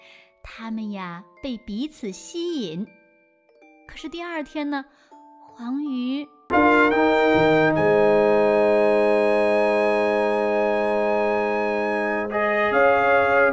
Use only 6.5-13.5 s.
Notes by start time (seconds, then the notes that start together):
6.50 D4 F4 A#4 F5
6.90 D#4 G5
7.34 D#3
7.74 G#3 C5 G#5
12.30 G#4 D#5
12.71 C#4 C#5 F5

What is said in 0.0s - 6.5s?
他们呀被彼此吸引。可是第二天呢，黄鱼